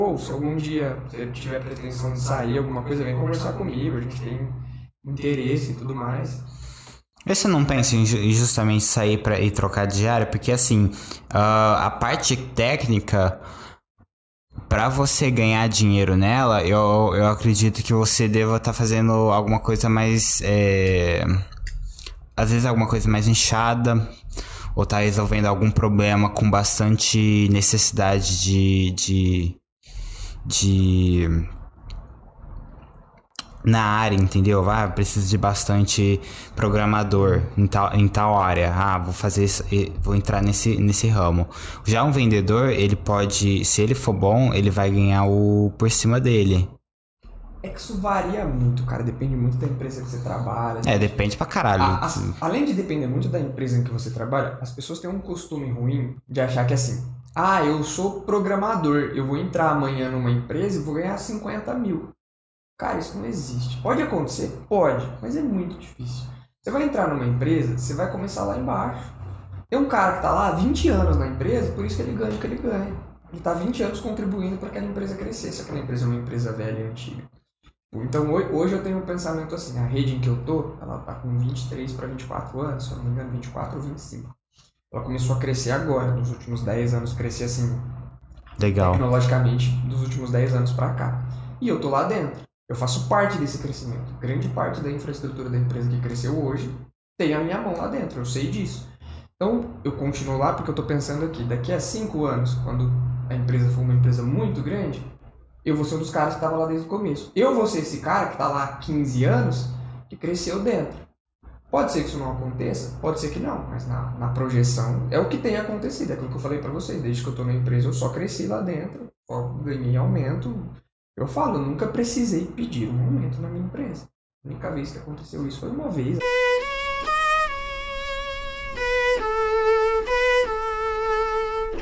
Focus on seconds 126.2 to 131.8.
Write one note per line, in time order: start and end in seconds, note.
126.20 126.61 B4
126.61 127.04 C#5
127.06 127.47 D#5
127.47 128.76 C#5
128.76 129.19 B4
129.19 130.05 A4
130.06 130.45 B4
130.45 131.74 A4